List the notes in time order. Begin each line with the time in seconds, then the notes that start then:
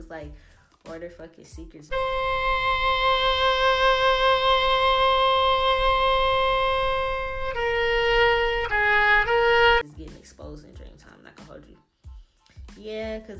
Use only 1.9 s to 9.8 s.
1.91 C5
7.54 A#4
8.70 G#4
9.26 A#4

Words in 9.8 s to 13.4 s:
is getting exposed in dream time. Not gonna hold you. Yeah, because